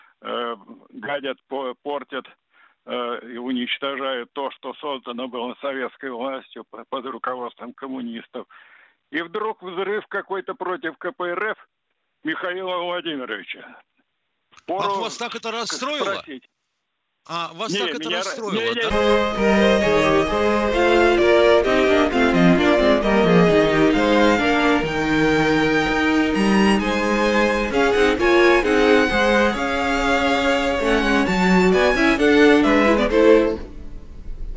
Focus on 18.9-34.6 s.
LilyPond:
<<
  \new Staff \with { instrumentName = "violin" } { \time 4/4 \tempo 4 = 131 dis''1 | f''4 d''4 dis''4 f''8 dis''8 | d''4 dis''2 f''4~ | f''4 g''2.~ |
g''16 ais''4 gis''2 f''8 fis''16~ | fis''16 gis''4 fis''2 f''8.~ | f''2 fis''4 a''4 | gis''4 fis''4 e''8. d''16 c''4 | }
  \new Staff \with { instrumentName = "violin" } { \time 4/4 c''4 ais'8 c''8 cis''4 c''4~ | c''4 ais'4 g'4 f'4~ | f'4 ais'8 gis'4 g'8 c''4 | ais'1~ |
ais'4~ ais'16 c''2 gis'8.~ | gis'16 cis''4 gis'4 c''4 cis''8.~ | cis''1 | d''8 e''8 a'4 b'4 a'4 | }
  \new Staff \with { instrumentName = "viola" } { \time 4/4 gis'4 ais'4 gis'8 g'8 gis'4 | f'2 dis'8 d'8 c'4 | d'8 c'8 ais4 dis'2 | d'4 dis'2.~ |
dis'2.~ dis'16 cis'8 dis'16~ | dis'16 f'4 dis'4 gis'4.~ gis'16~ | gis'2 cis'4 fis'4~ | fis'8 e'8 d'4. e'16 b16 e'4 | }
  \new Staff \with { instrumentName = "cello" } { \time 4/4 gis4 g4 dis4 gis4 | a4 ais4 c'8 ais8 a8 f8 | ais8 gis8 g8 f8 dis4 gis4 | ais4 dis2~ dis16 dis'8.~ |
dis'16 g4 gis2 cis'8 c'16~ | c'16 ais4 c'4 gis4 cis'8.~ | cis'2 a8 gis8 fis4 | b8 cis'8 d'4 gis4 a4 | }
>>